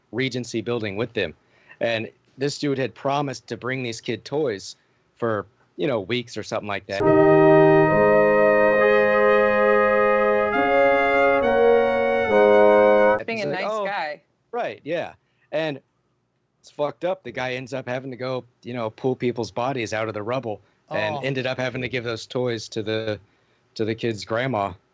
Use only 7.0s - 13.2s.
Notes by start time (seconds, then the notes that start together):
7.00 D#3 D#4 G4 D#5
7.88 G#3 C5
8.79 G#4
10.52 C#4 C#5 F5
11.41 A#3 A#4 F#5
12.27 G#3 D#4 C5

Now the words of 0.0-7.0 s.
Regency building with them. And this dude had promised to bring these kid toys for, you know, weeks or something like that.